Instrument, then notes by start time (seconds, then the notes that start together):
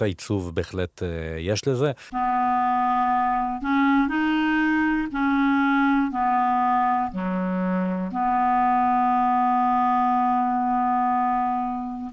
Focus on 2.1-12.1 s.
clarinet
2.12 B3
3.61 C#4
4.08 D#4
5.11 C#4
6.11 B3
7.11 F#3
8.11 B3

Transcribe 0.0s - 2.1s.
העיצוב בהחלט יש לזה.